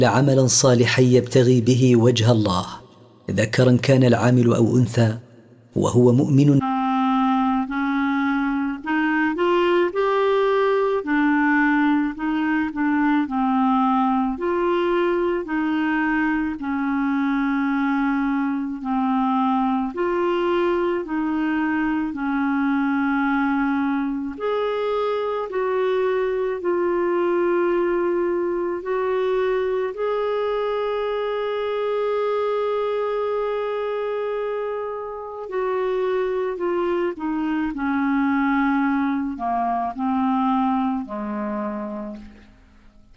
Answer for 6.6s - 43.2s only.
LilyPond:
\new Staff \with { instrumentName = "clarinet" } { \time 4/4 \tempo 4 = 54 c'4 cis'4 dis'8 f'8 g'4 | d'4 dis'8 d'8 c'4 f'4 | dis'4 cis'2 c'4 | f'4 dis'4 cis'2 |
gis'4 fis'4 f'2 | fis'4 gis'2.~ | gis'2 fis'4 f'8 dis'8 | cis'4. ais8 c'4 gis4 | }